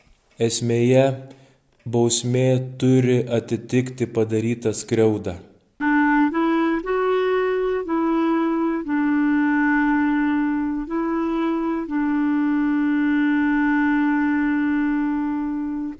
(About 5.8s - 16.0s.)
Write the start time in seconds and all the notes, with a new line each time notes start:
5.80 D4
6.30 E4
6.83 F#4
7.84 E4
8.84 D4
10.87 E4
11.87 D4